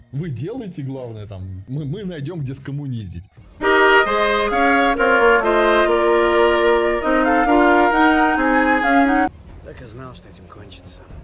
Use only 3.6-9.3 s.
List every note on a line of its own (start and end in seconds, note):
3.60 4.04 D#4
3.60 4.05 G4
3.60 4.05 A#4
3.60 4.50 D#5
4.05 4.51 G#3
4.05 4.95 G#4
4.05 4.51 C5
4.50 4.96 C#4
4.50 4.97 C#5
4.50 4.95 F5
4.95 5.20 C4
4.95 5.43 F4
4.95 5.40 A#4
4.95 5.43 C#5
5.20 5.38 A#3
5.38 5.84 A3
5.38 7.01 F4
5.38 5.88 C5
5.38 5.88 D#5
5.86 6.99 A#3
5.86 7.25 A#4
5.86 7.01 D5
7.01 7.44 C4
7.01 7.47 D#4
7.01 7.24 D#5
7.24 7.46 A4
7.24 7.92 F5
7.44 7.90 D4
7.44 7.92 F4
7.44 8.36 A#4
7.90 8.36 D#4
7.90 8.83 D#4
7.90 8.37 F#5
8.36 8.81 C4
8.36 9.27 G#4
8.36 8.83 G#5
8.82 9.28 C#4
8.82 9.05 C#4
8.82 9.05 F5
9.05 9.28 D#4
9.05 9.28 F#5